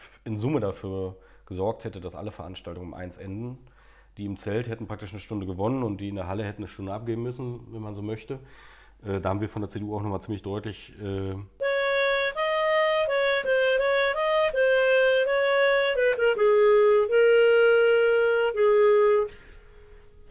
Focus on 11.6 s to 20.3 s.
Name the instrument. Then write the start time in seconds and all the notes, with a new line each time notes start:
clarinet
11.60 C#5
12.35 D#5
13.07 C#5
13.44 C5
13.79 C#5
14.14 D#5
14.53 C5
15.26 C#5
15.96 B4
16.17 A#4
16.36 G#4
17.08 A#4
18.53 G#4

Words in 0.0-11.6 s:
in Summe dafür gesorgt hätte, dass alle Veranstaltungen um eins enden. Die im Zelt hätten praktisch eine Stunde gewonnen und die in der Halle hätten eine Stunde abgeben müssen, wenn man so möchte. Äh, da haben wir von der CDU auch nochmal ziemlich deutlich äh,